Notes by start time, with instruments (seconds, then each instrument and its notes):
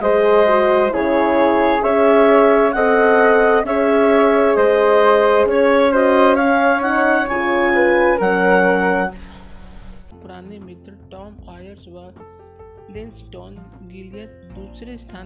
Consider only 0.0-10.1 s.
0.00 bassoon G#3, horn G#4, flute C5, clarinet D#5
0.46 horn F#4
0.89 bassoon C#3, horn E4, flute G#4, clarinet C#5
1.81 bassoon C#4, horn G#4, flute C#5, clarinet E5
2.71 bassoon C4, horn A4, flute D#5, clarinet F#5
3.63 bassoon C#4, horn G#4, flute C#5, clarinet E5
4.55 bassoon G#3, flute C5, clarinet D#5
5.45 bassoon C#4, clarinet C#5, flute C#5
5.92 horn F#4, flute C5, clarinet D#5
6.35 horn C#4, flute C#5, clarinet F5
6.81 horn D#4, clarinet F#5
7.27 bassoon C#3, horn F4, clarinet G#5
7.74 flute B4
8.17 bassoon F#3, horn C#4, flute A#4, clarinet F#5